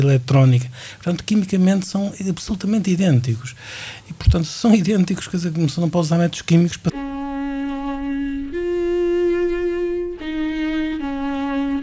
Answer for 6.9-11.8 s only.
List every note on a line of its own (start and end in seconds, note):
6.92 8.53 C#4
8.53 10.17 F4
10.20 11.00 D#4
11.00 11.82 C#4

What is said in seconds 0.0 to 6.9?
eletrónica. Portanto, quimicamente são absolutamente idênticos. E, portanto, se são idênticos, quer dizer que não pode usar métodos químicos para